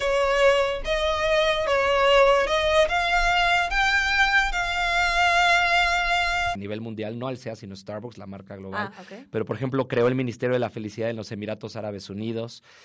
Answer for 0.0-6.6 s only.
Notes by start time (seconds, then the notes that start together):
0.00 C#5
0.85 D#5
1.66 C#5
2.47 D#5
2.88 F5
3.70 G5
4.51 F5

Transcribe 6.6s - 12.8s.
nivel mundial, no al SEA, sino Starbucks, la marca global. Ah. Pero, por ejemplo, creó el Ministerio de la Felicidad en los Emiratos Árabes Unidos.